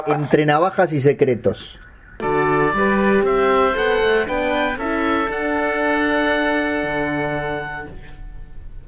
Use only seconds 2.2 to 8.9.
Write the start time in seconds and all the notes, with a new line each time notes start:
2.20 D3 F#4 A4 D5
2.73 G3 G4 B4
3.22 C4 C5 E5
3.73 B3 A4 F#5
4.02 A3
4.25 B3 D4 B4 G5
4.77 C#4 E4 A4 E5
5.27 D4 F#5
6.83 D3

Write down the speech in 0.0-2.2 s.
Entre Navajas y Secretos.